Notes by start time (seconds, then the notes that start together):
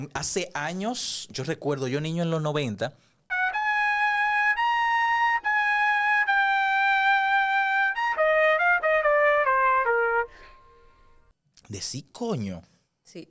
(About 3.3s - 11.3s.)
3.30 F#5
3.53 G#5
4.56 A#5
5.43 G#5
6.26 G5
7.95 A#5
8.17 D#5
8.58 F5
8.82 D#5
9.02 D5
9.45 C5
9.85 A#4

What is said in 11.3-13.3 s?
decía coño. Sí.